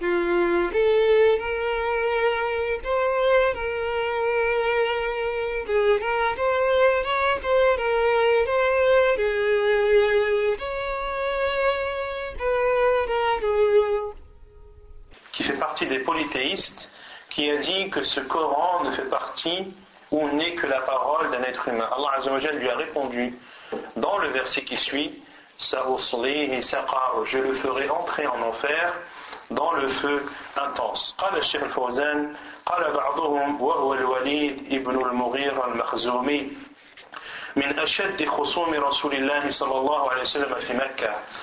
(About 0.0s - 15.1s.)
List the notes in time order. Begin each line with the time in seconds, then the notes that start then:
0.00 F4
0.73 A4
1.38 A#4
2.84 C5
3.54 A#4
5.66 G#4
6.00 A#4
6.36 C5
7.03 C#5
7.42 C5
7.77 A#4
8.46 C5
9.16 G#4
10.58 C#5
12.39 B4
13.07 A#4
13.41 G#4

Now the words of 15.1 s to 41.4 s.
qui fait partie des polythéistes, qui a dit que ce Coran ne fait partie ou n'est que la parole d'un être humain. Allah Azza lui a répondu dans le verset qui suit je le ferai entrer en enfer dans le feu intense. قال الشيخ الفوزان قال بعضهم وهو الوليد ابن المغيرة المخزومي من أشد خصوم رسول الله صلى الله عليه وسلم في مكة